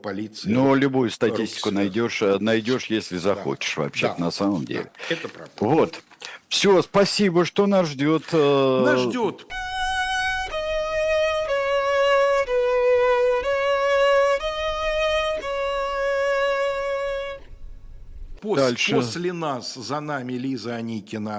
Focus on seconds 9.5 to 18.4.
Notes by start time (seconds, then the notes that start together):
9.50 F#5
10.51 D#5
11.47 C#5
12.46 B4
13.43 C#5
14.40 D#5
15.41 C#5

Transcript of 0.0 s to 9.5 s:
полиция... Ну, любую статистику найдешь, э, найдешь, если захочешь да. вообще, да. на самом деле. Да. Это правда. Вот. Все, спасибо, что нас ждет. Э, нас ждет